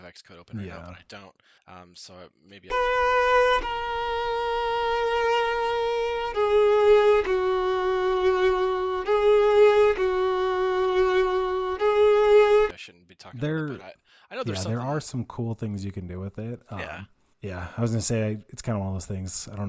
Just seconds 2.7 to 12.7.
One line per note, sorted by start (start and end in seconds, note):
2.70 3.61 B4
3.61 6.33 A#4
6.33 7.24 G#4
7.26 9.05 F#4
9.05 9.96 G#4
9.96 11.78 F#4
11.79 12.70 G#4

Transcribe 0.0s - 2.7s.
Xcode open right yeah. now, but I don't. Um, so maybe